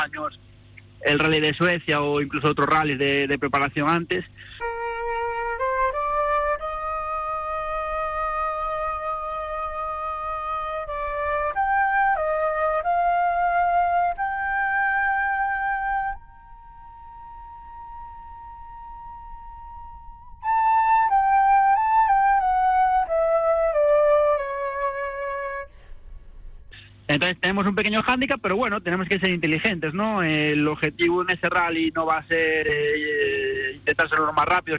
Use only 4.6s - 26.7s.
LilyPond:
\new Staff \with { instrumentName = "flute" } { \time 4/4 \tempo 4 = 91 ais'4. c''8 d''4 dis''4~ | dis''1~ | dis''4. d''4 g''4 dis''8~ | dis''8 f''2 g''4.~ |
g''4. ais''2~ ais''8~ | ais''1 | a''4 g''4 a''8 g''8 fis''4 | e''4 d''4 cis''2 | }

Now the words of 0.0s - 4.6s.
años el rally de Suecia o incluso otros rallies de, preparación antes.